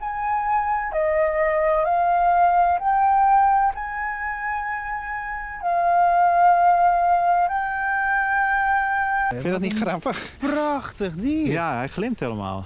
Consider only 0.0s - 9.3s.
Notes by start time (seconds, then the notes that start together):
0.00 G#5
0.92 D#5
1.85 F5
2.79 G5
3.74 G#5
5.61 F5
7.48 G5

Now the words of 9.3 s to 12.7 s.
Vind je dat niet grappig? Prachtig dier. Ja, hij glimt helemaal.